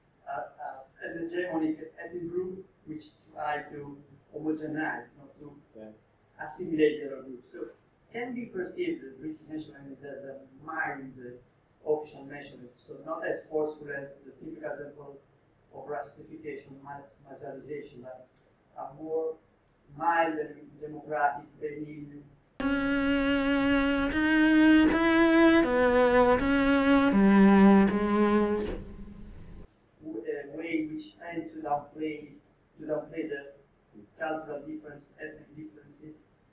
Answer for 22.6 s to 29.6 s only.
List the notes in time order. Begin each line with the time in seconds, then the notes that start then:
22.60 C#4
24.12 D#4
24.92 E4
25.63 B3
26.39 C#4
27.12 G3
27.90 G#3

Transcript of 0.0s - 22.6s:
uh, uh, an hegemonic ethnic group which try to homogenize, not to Yeah. assimilate the other groups. So can be perceived the British nationalism as a mild uh, official nationalism, so not as forceful as the typical example of Russification, ma- marginalization, but a more mild and democratic, benign